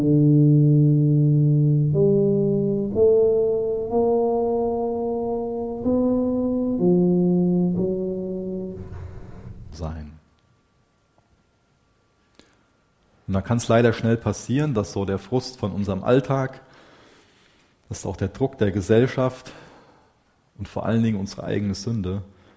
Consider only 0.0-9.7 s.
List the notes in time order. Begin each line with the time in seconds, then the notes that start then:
0.00 D3
1.93 G3
2.94 A3
3.90 A#3
5.84 B3
6.78 F3
7.76 F#3